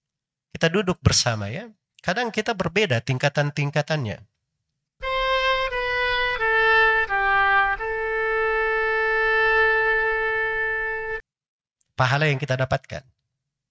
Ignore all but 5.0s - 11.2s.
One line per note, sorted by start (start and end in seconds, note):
5.02 5.71 C5
5.71 6.38 B4
6.38 7.07 A4
7.08 7.76 G4
7.79 11.20 A4